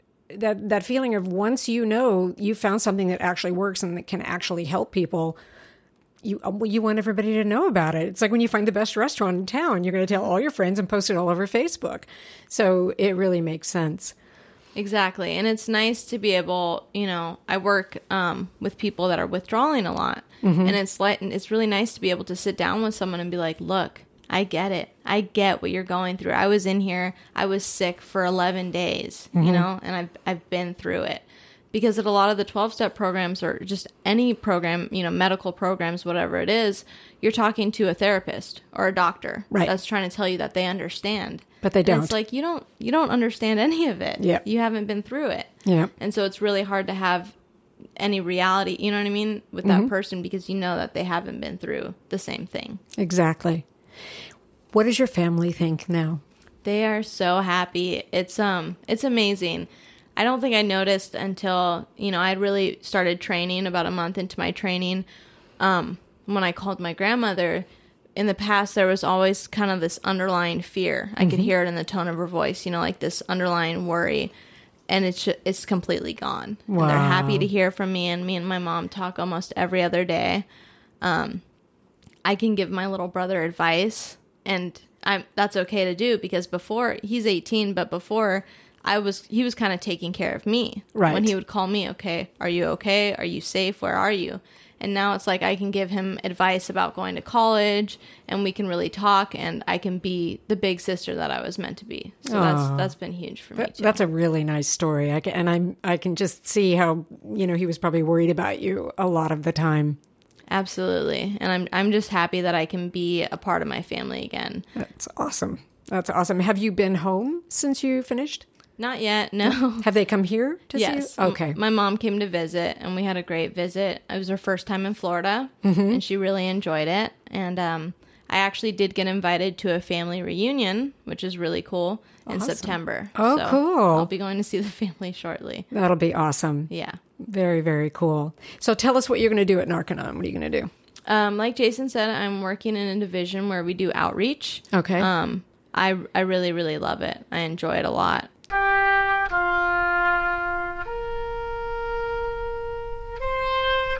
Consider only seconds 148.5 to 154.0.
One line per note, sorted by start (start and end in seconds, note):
148.50 149.29 G4
149.30 150.85 F4
150.85 153.20 A#4
153.20 153.99 C5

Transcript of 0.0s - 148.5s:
That, that feeling of once you know you found something that actually works and that can actually help people, you uh, you want everybody to know about it. It's like when you find the best restaurant in town, you're going to tell all your friends and post it all over Facebook. So it really makes sense. Exactly. And it's nice to be able, you know, I work um, with people that are withdrawing a lot. And it's like it's really nice to be able to sit down with someone and be like, "Look, I get it. I get what you're going through. I was in here. I was sick for 11 days, you know, and I've I've been through it." Because at a lot of the 12 step programs or just any program, you know, medical programs, whatever it is, you're talking to a therapist or a doctor Right. that's trying to tell you that they understand. But they don't. It's like you don't you don't understand any of it. Yeah. You haven't been through it. Yeah. And so it's really hard to have any reality, you know what I mean, with Mm-hmm. that person because you know that they haven't been through the same thing. Exactly. What does your family think now? They are so happy. It's um it's amazing. I don't think I noticed until, you know, I really started training about a month into my training. Um when I called my grandmother, in the past there was always kind of this underlying fear. I could hear it in the tone of her voice, you know, like this underlying worry. And it's it's completely gone. And they're happy to hear from me and me and my mom talk almost every other day. I can give my little brother advice and I'm that's okay to do because before he's 18 but before I was he was kind of taking care of me. Right. When he would call me, "Okay, are you okay? Are you safe? Where are you?" And now it's like I can give him advice about going to college and we can really talk and I can be the big sister that I was meant to be. So Aw. that's that's been huge for me too. That's a really nice story. I can, and I'm I can just see how you know he was probably worried about you a lot of the time. Absolutely. And I'm I'm just happy that I can be a part of my family again. That's awesome. That's awesome. Have you been home since you finished? Not yet. No. Have they come here to Yes. see you? Okay. My mom came to visit and we had a great visit. It was her first time in Florida Mm-hmm. and she really enjoyed it. And um, I actually did get invited to a family reunion, which is really cool, in September. Oh, cool. I'll be going to see the family shortly. That'll be awesome. Yeah. Very very cool. So tell us what you're going to do at Narconon. What are you going to do? Um, like Jason said, I'm working in a division where we do outreach. Okay. Um, I I really really love it. I enjoy it a lot